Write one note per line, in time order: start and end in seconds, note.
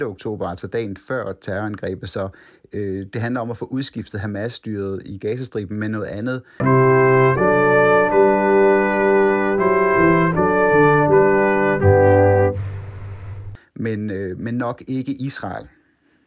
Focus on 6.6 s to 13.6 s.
6.60 7.34 C3
6.60 7.36 E4
6.60 7.35 G4
6.60 7.36 C5
7.36 8.11 F#3
7.36 9.57 D4
7.36 8.10 A4
7.36 8.10 D5
8.10 9.59 G3
8.10 10.34 G4
8.10 9.58 B4
9.57 9.96 F#3
9.57 10.31 E4
9.57 10.33 C5
9.96 10.33 E3
10.32 10.71 F#3
10.32 11.79 D4
10.32 11.07 A4
10.32 11.09 D5
10.71 11.07 D3
11.07 11.81 G3
11.07 11.81 G4
11.07 11.80 B4
11.79 12.55 G2
11.79 12.53 B3
11.79 12.55 D4
11.79 12.54 G4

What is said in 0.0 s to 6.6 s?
oktober, altså dagen før terrorangrebet, så øh, det handler om at få udskiftet Hamas-styret i Gazastriben med noget andet,